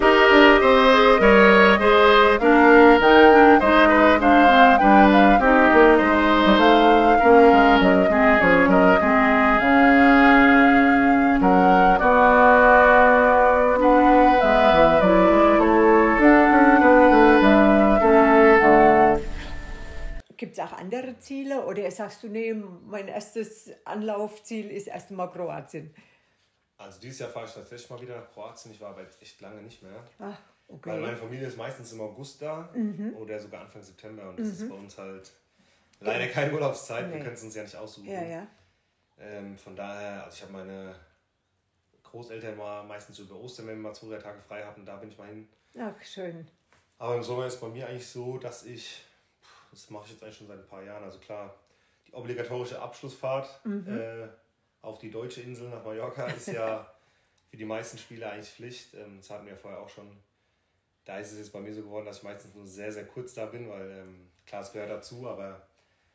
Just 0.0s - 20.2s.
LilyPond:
<<
  \new Staff \with { instrumentName = "flute" } { \time 4/4 \tempo 4 = 100 dis''1 | f''4 g''4 dis''4 f''4 | g''8 f''8 dis''2 f''4~ | f''4 dis''4 cis''8 dis''4. |
f''2. fis''4 | d''2. fis''4 | e''4 d''4 cis''4 fis''4~ | fis''4 e''2 fis''4 | }
  \new Staff \with { instrumentName = "oboe" } { \time 4/4 ais'4 c''4 cis''4 c''4 | ais'2 c''8 b'8 c''4 | b'4 g'4 c''2 | ais'4. gis'4 ais'8 gis'4~ |
gis'2. ais'4 | fis'2. b'4~ | b'2 a'2 | b'2 a'2 | }
  \new Staff \with { instrumentName = "clarinet" } { \time 4/4 g'4. gis'8 ais'4 gis'4 | d'4 dis'8 d'8 dis'4 d'8 c'8 | d'4 dis'2. | cis'4. c'8 cis'4 c'4 |
cis'1 | b2. d'4 | b4 e'2 d'4~ | d'2 cis'4 a4 | }
  \new Staff \with { instrumentName = "bassoon" } { \time 4/4 dis'8 d'8 c'4 g4 gis4 | ais4 dis4 gis2 | g4 c'8 ais8 gis8. g16 a4 | ais8 gis8 fis8 gis8 f8 fis8 gis4 |
cis2. fis4 | b1 | gis8 e8 fis8 gis8 a4 d'8 cis'8 | b8 a8 g4 a4 d4 | }
>>